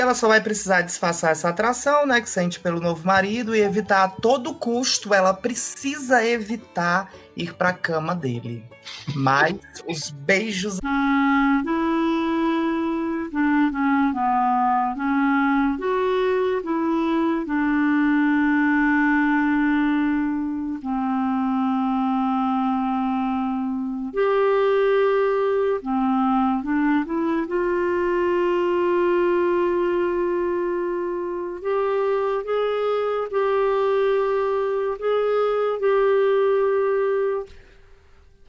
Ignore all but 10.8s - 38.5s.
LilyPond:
\new Staff \with { instrumentName = "clarinet" } { \time 4/4 \tempo 4 = 72 cis'4 e'2 d'8 cis'8 | b4 cis'4 fis'4 e'4 | d'1 | c'1 |
g'2 c'4 d'8 e'8 | f'1~ | f'4 g'4 gis'4 g'4~ | g'4 gis'4 g'2 | }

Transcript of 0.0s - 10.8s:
ela só vai precisar disfarçar essa atração, né, que sente pelo novo marido e evitar a todo custo. Ela precisa evitar ir pra cama dele. Mas os beijos